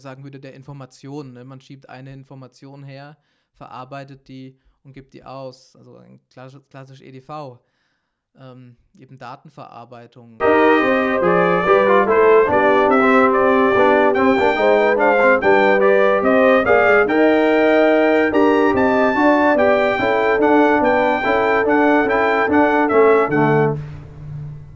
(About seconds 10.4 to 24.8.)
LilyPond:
<<
  \new Staff \with { instrumentName = "trumpet" } { \time 4/4 \tempo 4 = 144 dis''2 d''2 | c''4 d''4 e''4 d''4~ | d''4 g''2 f''4 | g''4 d''4 dis''4 f''4 |
g''2. ais''4 | a''2 g''2 | fis''4 g''2 fis''4 | g''4 fis''4 e''4 fis''4 | }
  \new Staff \with { instrumentName = "horn" } { \time 4/4 ais'4 c''2 b'4 | a'4 g'2.~ | g'2 c''8 b'8 c''4 | b'2 c''4 d''4 |
dis''2. ais'4 | dis''4 d''2 a'4~ | a'4 b'4 a'2~ | a'1 | }
  \new Staff \with { instrumentName = "trombone" } { \time 4/4 g'2 gis'4 g'8 f'8 | e'4 d'4~ d'16 c'4.~ c'16 | d'4 c'8 d'8 dis'4 d'8 c'8 | d'4 g'2 gis'4 |
ais'2. g'4~ | g'4 fis'4 g'4 e'4 | d'2 e'4 d'4 | e'4 d'4 cis'4 a4 | }
  \new Staff \with { instrumentName = "tuba" } { \time 4/4 dis'4 c'4 f4 g4 | a4 b4 c'2 | b4 c'8 ais8 gis2 | g2 c'4 ais8 gis8 |
dis'2. d'4 | c'4 d'4 b4 cis'4 | d'4 b4 cis'4 d'4 | cis'4 d'4 a4 d4 | }
>>